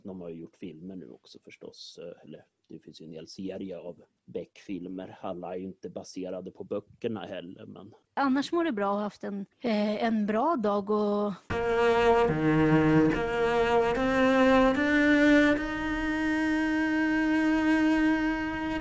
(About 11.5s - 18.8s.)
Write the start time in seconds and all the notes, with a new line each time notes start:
11.50 A#3
12.29 D#3
13.14 A#3
13.95 C4
14.75 D4
15.56 D#4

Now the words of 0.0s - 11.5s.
De har ju gjort filmer nu också förstås. eh, Eller det finns ju en hel serie av Beck-filmer. Alla är ju inte baserade på böckerna heller men Annars mår det bra att ha haft en, eh, en bra dag och